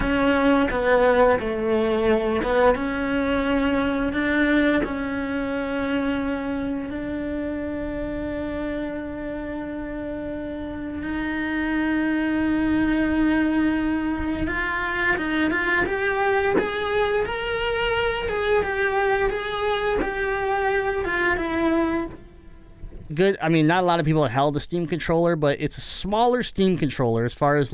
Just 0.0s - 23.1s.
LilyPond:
\new Staff \with { instrumentName = "cello" } { \time 4/4 \tempo 4 = 87 cis'4 b4 a4. b8 | cis'2 d'4 cis'4~ | cis'2 d'2~ | d'1 |
dis'1~ | dis'4 f'4 dis'8 f'8 g'4 | gis'4 ais'4. gis'8 g'4 | gis'4 g'4. f'8 e'4 | }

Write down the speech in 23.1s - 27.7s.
good. I mean, not a lot of people have held a Steam controller, but it's a smaller Steam controller as far as